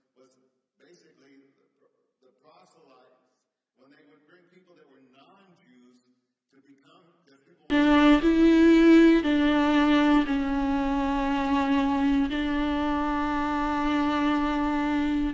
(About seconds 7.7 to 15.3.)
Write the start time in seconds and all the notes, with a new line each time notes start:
7.70 D4
8.22 E4
9.23 D4
10.26 C#4
12.29 D4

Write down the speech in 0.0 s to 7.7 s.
was basically the, the proselytes, when they would bring people that were non Jews to become, because people